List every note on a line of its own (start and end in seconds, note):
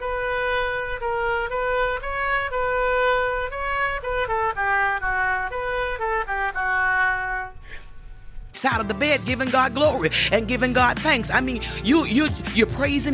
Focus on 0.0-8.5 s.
0.00 1.00 B4
1.00 1.49 A#4
1.49 1.99 B4
2.02 2.51 C#5
2.51 3.50 B4
3.50 4.00 C#5
4.02 4.27 B4
4.27 4.52 A4
4.55 5.00 G4
5.00 5.50 F#4
5.50 5.99 B4
5.99 6.24 A4
6.27 6.52 G4
6.54 7.54 F#4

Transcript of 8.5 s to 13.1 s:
side of the bed, giving God glory and giving God thanks. I mean, you you you're praising